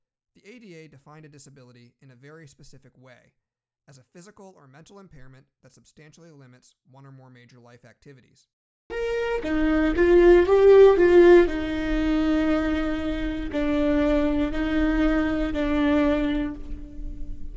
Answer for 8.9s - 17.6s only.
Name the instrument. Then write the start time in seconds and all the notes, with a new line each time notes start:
viola
8.90 A#4
9.43 D#4
9.96 F4
10.46 G4
10.97 F4
11.47 D#4
13.52 D4
14.52 D#4
15.53 D4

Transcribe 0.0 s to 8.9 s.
The ADA defined a disability in a very specific way as a physical or mental impairment that substantially limits one or more major life activities.